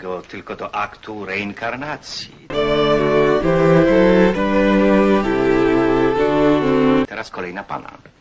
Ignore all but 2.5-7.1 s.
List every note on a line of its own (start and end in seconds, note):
2.50 3.41 D3
2.50 3.40 A3
2.50 3.44 D5
2.50 2.98 D5
2.98 3.42 F#4
3.40 3.87 E3
3.40 4.31 E4
3.40 3.88 G4
3.40 4.33 C5
3.88 4.34 F#3
3.88 4.34 A4
4.33 5.23 G3
4.33 5.23 D4
4.33 5.23 B4
4.33 4.78 B4
4.78 6.15 G4
5.23 6.13 C3
5.23 6.14 E4
5.23 7.04 A4
6.15 7.05 D3
6.15 6.61 D4
6.15 7.05 F#4
6.61 7.05 C4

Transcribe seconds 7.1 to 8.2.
Teraz kolej na pana.